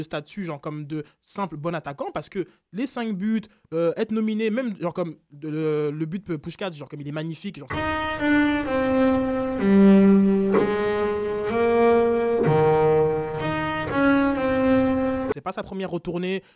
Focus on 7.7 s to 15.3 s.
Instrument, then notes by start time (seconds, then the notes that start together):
double bass
7.73 D#4
8.19 D4
8.65 C4
9.59 G3
10.57 G#3
11.50 A#3
12.46 D#3
13.40 D#4
13.90 C#4
14.35 C4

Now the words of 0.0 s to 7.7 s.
statut, genre, comme de simple bon attaquant, parce que les 5 buts, euh, être nominé, même, genre, comme de- le, le but de Pushkat, genre, comme il est magnifique, genre,